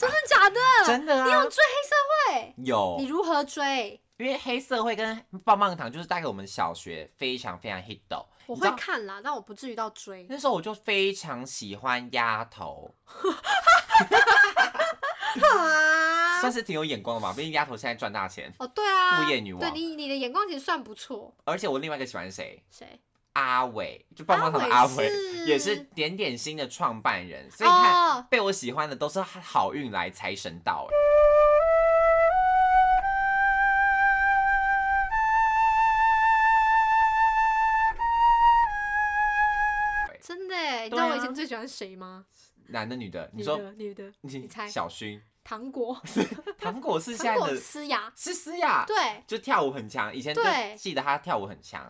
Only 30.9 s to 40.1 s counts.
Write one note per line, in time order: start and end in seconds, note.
30.90 31.59 D5
31.59 32.30 E5
32.30 33.00 F#5
33.01 35.10 G5
35.10 37.92 A5
37.97 38.65 A#5
38.65 40.06 G#5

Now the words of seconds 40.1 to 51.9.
哎，真的？你知道我以前最喜欢谁吗？男的女的？你说女的，你猜？小薰。糖果，糖果是 现在的思雅，是思雅，对，就跳舞很强。以前就记得她跳舞很强。